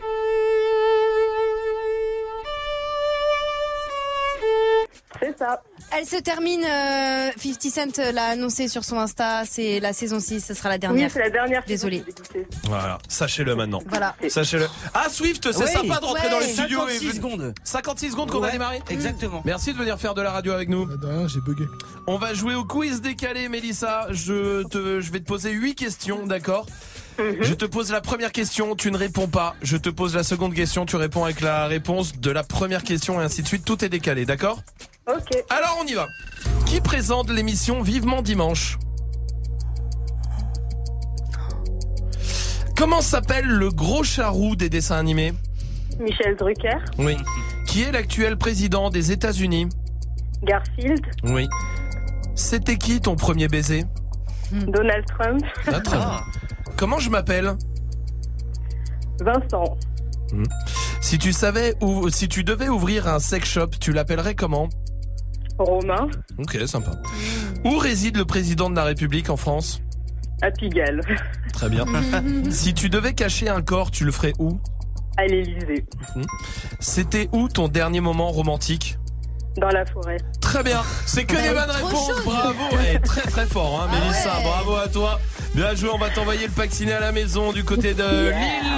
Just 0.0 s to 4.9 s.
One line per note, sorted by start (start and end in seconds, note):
0.00 2.44 A4
2.44 3.89 D5
3.89 4.37 C#5
4.41 4.86 A4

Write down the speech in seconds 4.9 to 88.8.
C'est ça. Elle se termine, euh, 50 Cent l'a annoncé sur son Insta, c'est la saison 6, ce sera la dernière. Oui, c'est la dernière. Désolée. Voilà, sachez-le maintenant. Voilà. Sachez-le. Ah, Swift, c'est Oui. sympa de rentrer Ouais. dans le studio. 56 et... secondes. 56 secondes qu'on va Ouais, démarrer exactement. Merci de venir faire de la radio avec nous. De rien, j'ai bugué. On va jouer au quiz décalé, Mélissa. Je, te, je vais te poser 8 questions, d'accord Je te pose la première question, tu ne réponds pas. Je te pose la seconde question, tu réponds avec la réponse de la première question et ainsi de suite. Tout est décalé, d'accord Ok. Alors on y va. Qui présente l'émission Vivement Dimanche Comment s'appelle le gros charroux des dessins animés Michel Drucker, Oui. Qui est l'actuel président des États-Unis Garfield, Oui. C'était qui ton premier baiser Donald Trump, Ah, très bien. Comment je m'appelle Vincent, Hmm. Si tu savais ou si tu devais ouvrir un sex shop, tu l'appellerais comment Romain, Ok, sympa. Où réside le président de la République en France? À Pigalle, Très bien. si tu devais cacher un corps, tu le ferais où? À l'Élysée, Hmm. C'était où ton dernier moment romantique? Dans la forêt. Très bien, c'est que Elle des bonnes réponses, bravo, Ouais, très très fort, hein, Mélissa, ouais. bravo à toi. Bien joué, on va t'envoyer le pack ciné à la maison du côté de Yeah.